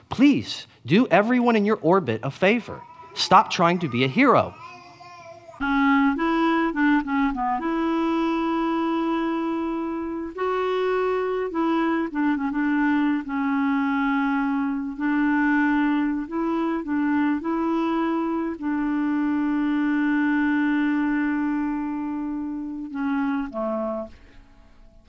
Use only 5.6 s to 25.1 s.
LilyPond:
\new Staff \with { instrumentName = "clarinet" } { \time 4/4 \tempo 4 = 104 cis'4 e'4 d'8 cis'8 b8 e'8~ | e'1~ | e'16 fis'2 e'4 d'8 cis'16 | d'4~ d'16 cis'2~ cis'8.~ |
cis'16 d'2~ d'16 e'4 d'8~ | d'8 e'2 d'4.~ | d'1~ | d'2 cis'4 a4 | }